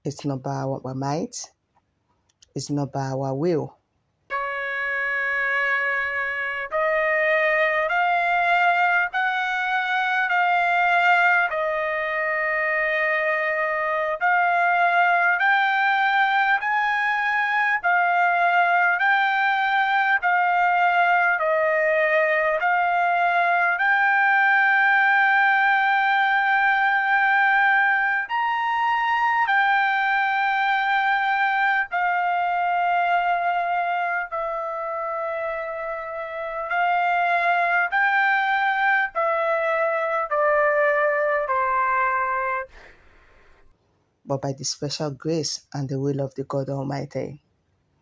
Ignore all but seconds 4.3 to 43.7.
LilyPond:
\new Staff \with { instrumentName = "trumpet" } { \time 4/4 \tempo 4 = 50 cis''2 dis''4 f''4 | fis''4 f''4 dis''2~ | dis''16 f''4 g''4 gis''4 f''8.~ | f''16 g''4 f''4 dis''4 f''8.~ |
f''16 g''2.~ g''8. | ais''4 g''2 f''4~ | f''4 e''2 f''4 | g''4 e''4 d''4 c''4 | }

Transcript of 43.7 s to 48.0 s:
but by the special grace and the will of the God Almighty.